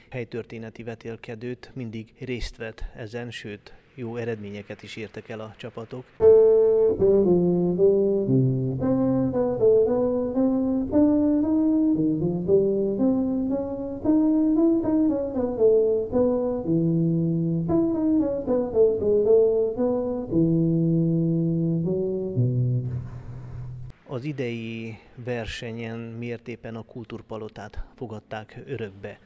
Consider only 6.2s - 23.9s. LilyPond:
\new Staff \with { instrumentName = "tuba" } { \time 4/4 \tempo 4 = 115 a4. g8 f4 g4 | c4 c'4 b8 a8 b4 | c'4 d'4 dis'4 dis8 f8 | g4 c'4 cis'4 dis'4 |
e'8 dis'8 cis'8 b8 a4 b4 | e2 e'8 dis'8 cis'8 b8 | a8 gis8 a4 b4 e4~ | e2 fis4 b,4 | }